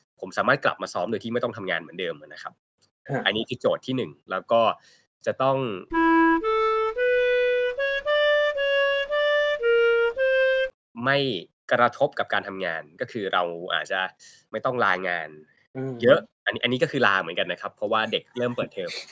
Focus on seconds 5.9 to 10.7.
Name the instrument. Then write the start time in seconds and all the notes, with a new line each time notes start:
clarinet
5.91 E4
6.40 A4
6.95 B4
7.77 C#5
8.05 D5
8.55 C#5
9.09 D5
9.59 A#4
10.16 C5